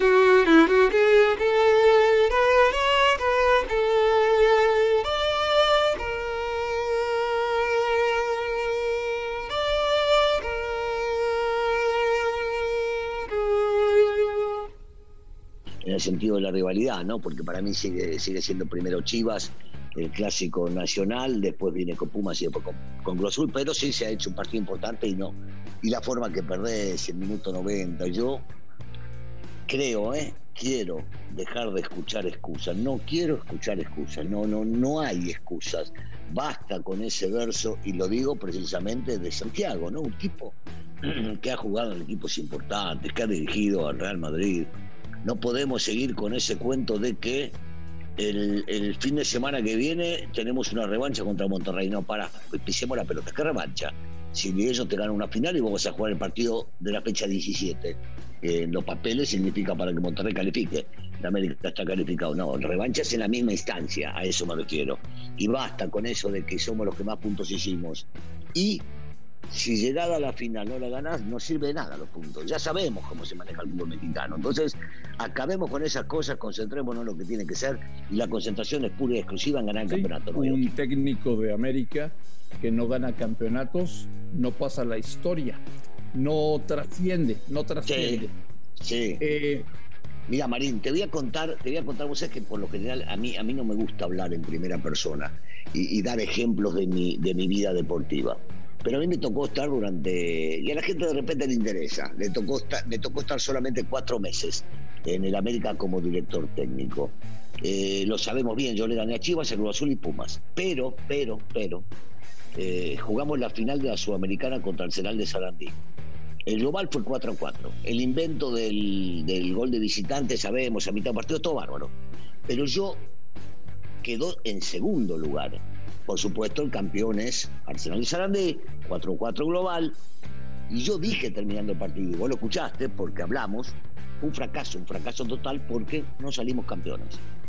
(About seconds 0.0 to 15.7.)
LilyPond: \new Staff \with { instrumentName = "violin" } { \time 4/4 \tempo 4 = 131 fis'4 e'8 fis'8 gis'4 a'4~ | a'4 b'4 cis''4 b'4 | a'2. d''4~ | d''4 ais'2.~ |
ais'1~ | ais'8. d''2 ais'4~ ais'16~ | ais'1~ | ais'4 gis'2. | }